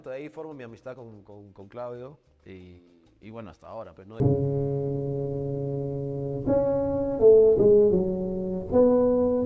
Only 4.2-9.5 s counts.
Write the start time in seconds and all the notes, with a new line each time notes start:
4.20 C#3
6.46 C#4
7.19 A3
7.58 G#3
7.91 F#3
8.71 B3